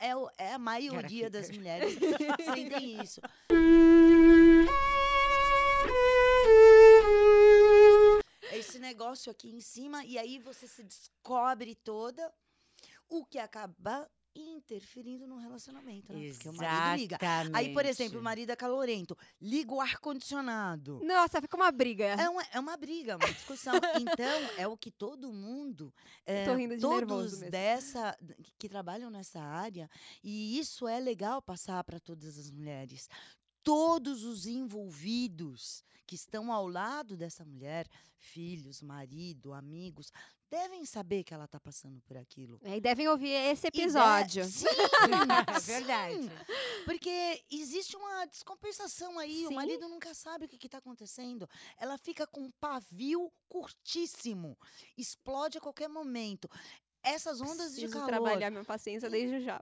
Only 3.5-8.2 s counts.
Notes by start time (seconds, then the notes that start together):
3.50 E4
4.67 C#5
5.89 B4
6.45 A4
7.01 G#4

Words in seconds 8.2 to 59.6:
Esse negócio aqui em cima, e aí você se descobre toda, o que acaba interferindo no relacionamento, né? Porque o marido liga. Aí, por exemplo, o marido é calorento, liga o ar-condicionado. Nossa, fica uma briga. É uma, é uma briga, uma discussão. Então, é o que todo mundo, é, Tô rindo de todos dessa que, que trabalham nessa área, e isso é legal passar para todas as mulheres. Todos os envolvidos que estão ao lado dessa mulher, filhos, marido, amigos, devem saber que ela está passando por aquilo. É, E devem ouvir esse E de- episódio. Sim, É sim. verdade. Porque existe uma descompensação aí, Sim. o marido nunca sabe o que está acontecendo. Ela fica com um pavio curtíssimo, explode a qualquer momento. Essas ondas de Preciso calor. trabalhar minha paciência desde já.